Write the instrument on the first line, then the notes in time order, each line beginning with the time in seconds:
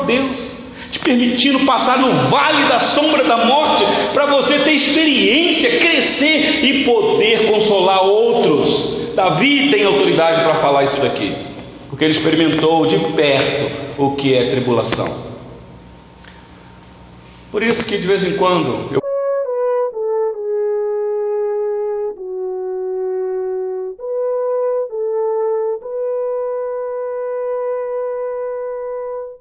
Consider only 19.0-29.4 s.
horn
19.00 C#5
19.45 B4
19.93 A4
20.33 G#4
22.16 F#4
23.98 B4
24.89 A4
25.81 B4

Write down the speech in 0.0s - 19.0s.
Deus te permitindo passar no vale da sombra da morte para você ter experiência, crescer e poder consolar outros. Davi tem autoridade para falar isso daqui porque ele experimentou de perto o que é tribulação. Por isso que de vez em quando, eu